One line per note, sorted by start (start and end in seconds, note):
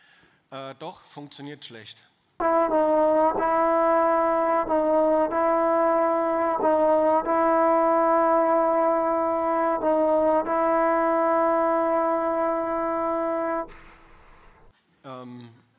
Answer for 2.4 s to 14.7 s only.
2.40 2.70 E4
2.70 3.34 D#4
3.38 4.66 E4
4.66 5.30 D#4
5.30 6.59 E4
6.61 7.24 D#4
7.24 9.80 E4
9.80 10.45 D#4
10.45 13.68 E4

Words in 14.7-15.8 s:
Ähm,